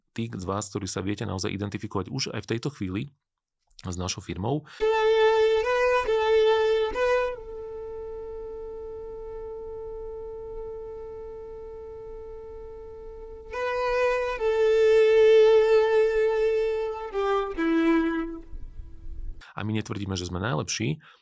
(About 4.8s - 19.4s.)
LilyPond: \new Staff \with { instrumentName = "violin" } { \time 4/4 \tempo 4 = 141 a'2 b'4 a'4~ | a'4 b'4 a'2~ | a'1~ | a'1~ |
a'1~ | a'8 b'2 a'4.~ | a'1~ | a'4 g'4 e'2 | }